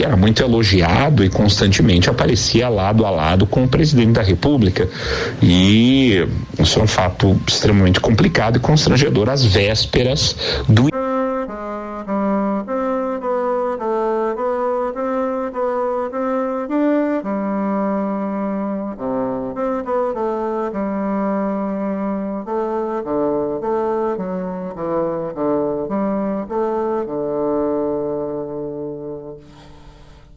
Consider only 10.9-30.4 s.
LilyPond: \new Staff \with { instrumentName = "bassoon" } { \time 4/4 \tempo 4 = 104 c'4 gis4 g4 c'4 | b4 a4 b4 c'4 | b4 c'4 d'4 g4~ | g2 c4 c'8 b8 |
a4 g2. | a4 d4 a4 fis4 | e4 d4 g4 a4 | d1 | }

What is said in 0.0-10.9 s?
era muito elogiado e constantemente aparecia lado a lado com o presidente da República. E isso é um fato extremamente complicado e constrangedor às vésperas do